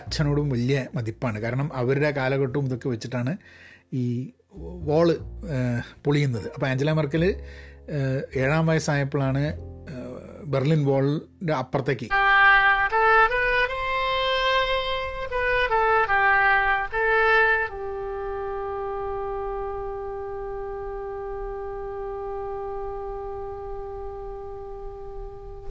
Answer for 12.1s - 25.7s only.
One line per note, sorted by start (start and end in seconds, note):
12.10 12.90 G4
12.91 13.29 A4
13.29 13.68 B4
13.68 15.28 C5
15.30 15.69 B4
15.69 16.07 A4
16.07 16.87 G4
16.92 17.69 A4
17.69 25.69 G4